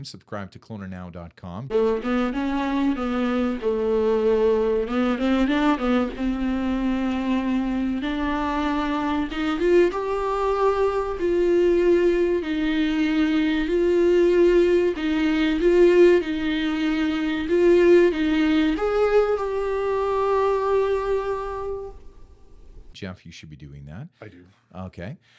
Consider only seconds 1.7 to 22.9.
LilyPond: \new Staff \with { instrumentName = "viola" } { \time 4/4 \tempo 4 = 95 a8 b8 cis'4 b4 a4~ | a4 b8 c'8 d'8 b8 c'4~ | c'2 d'2 | dis'8 f'8 g'2 f'4~ |
f'4 dis'2 f'4~ | f'4 dis'4 f'4 dis'4~ | dis'4 f'4 dis'4 gis'4 | g'1 | }